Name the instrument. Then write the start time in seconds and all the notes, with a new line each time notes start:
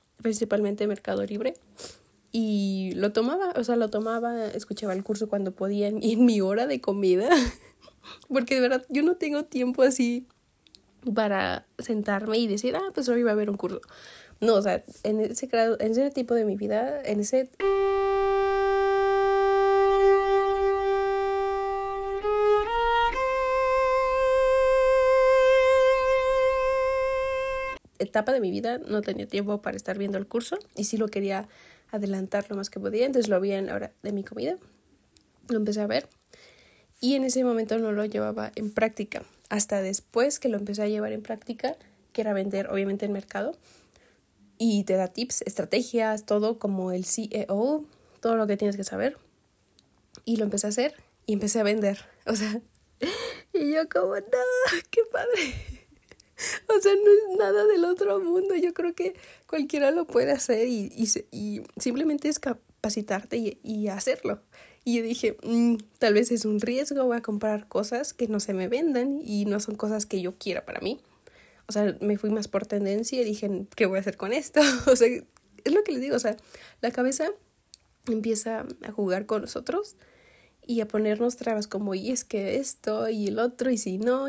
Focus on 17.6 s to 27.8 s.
violin
17.60 G4
22.21 G#4
22.66 A#4
23.13 C5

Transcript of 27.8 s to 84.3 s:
etapa de mi vida, no tenía tiempo para estar viendo el curso y sí lo quería adelantar lo más que podía, entonces lo vi en la hora de mi comida, lo empecé a ver y en ese momento no lo llevaba en práctica. Hasta después que lo empecé a llevar en práctica, quiera vender, obviamente, en mercado. Y te da tips, estrategias, todo como el CEO, todo lo que tienes que saber. Y lo empecé a hacer y empecé a vender. O sea, y yo como, no, qué padre. O sea, no es nada del otro mundo. Yo creo que cualquiera lo puede hacer y, y, simplemente es capacitarte y, y, hacerlo. Y yo dije, mm, tal vez es un riesgo, voy a comprar cosas que no se me vendan y no son cosas que yo quiera para mí o sea, me fui más por tendencia y dije, ¿qué voy a hacer con esto? o sea, es lo que les digo, o sea, la cabeza empieza a jugar con nosotros y a ponernos trabas como, y es que esto y el otro, y si no,